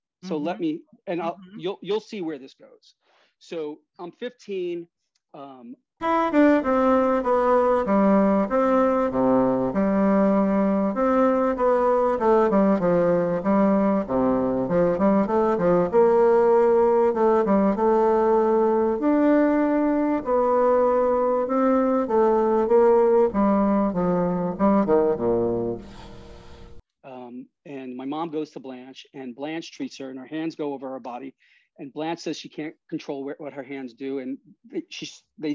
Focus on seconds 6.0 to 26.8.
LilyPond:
\new Staff \with { instrumentName = "bassoon" } { \time 4/4 \tempo 4 = 97 e'8 d'8 c'4 b4 g4 | c'4 c4 g2 | c'4 b4 a8 g8 f4 | g4 c4 f8 g8 a8 f8 |
ais2 a8 g8 a4~ | a4 d'2 b4~ | b4 c'4 a4 ais4 | g4 f4 g8 dis8 ais,4 | }